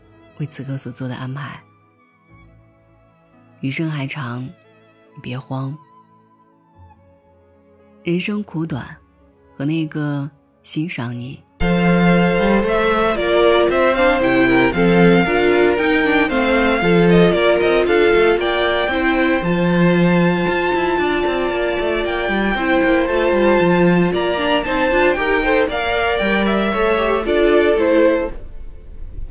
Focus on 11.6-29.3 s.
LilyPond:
<<
  \new Staff \with { instrumentName = "violin" } { \time 4/4 \tempo 4 = 115 f''2 e''4 d''4 | e''8 f''8 g''4 f''2 | g''4 f''4. dis''8 d''8 dis''8 | f''4 g''2 a''4~ |
a''1 | g''2 a''2 | ais''4 a''4 g''4 f''4 | g''8 e''4. d''4 c''4 | }
  \new Staff \with { instrumentName = "violin" } { \time 4/4 c''2. ais'4 | c''4. ais'8 a'4 ais'4~ | ais'4 c''4 a'4 ais'4 | a'4 d''4 c''2~ |
c''2 d''2~ | d''4 c''2. | d''4 c''4 ais'8 c''8 d''4~ | d''4 cis''4 a'2 | }
  \new Staff \with { instrumentName = "viola" } { \time 4/4 a'2. f'4~ | f'8 d'8 e'4 c'4 f'4 | dis'8 d'8 c'4 f'2~ | f'2 e'4 f'4~ |
f'1~ | f'4 e'4 f'2~ | f'8 d'8 dis'8 f'8 g'8 a'8 ais'4~ | ais'4 a'8 g'8 f'4 e'4 | }
  \new Staff \with { instrumentName = "cello" } { \time 4/4 f4. g8 a4 ais4 | c'4 c4 f4 d'4 | dis'4 a4 f4 ais8 c'8 | d'8 a8 ais4 c'4 f4~ |
f4 f'8 e'8 d'8 c'8 ais8 a8 | ais8 g8 c'8 ais8 a8 g8 f4 | ais4 c'8 d'8 dis'4 ais4 | g4 a4 d'4 a4 | }
>>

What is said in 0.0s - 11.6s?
为此刻所做的安排。余生还长，你别慌。人生苦短，和那个欣赏你、